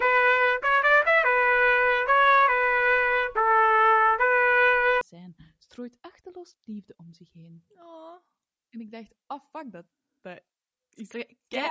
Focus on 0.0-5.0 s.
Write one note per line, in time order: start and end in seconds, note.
0.00 0.61 B4
0.62 0.82 C#5
0.82 1.03 D5
1.05 1.24 E5
1.24 2.06 B4
2.06 2.48 C#5
2.48 3.31 B4
3.35 4.18 A4
4.18 5.01 B4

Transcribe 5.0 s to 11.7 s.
zijn, strooit achterloos liefde om zich heen. Oh. En ik dacht, oh fuck, dat, dat is... Kei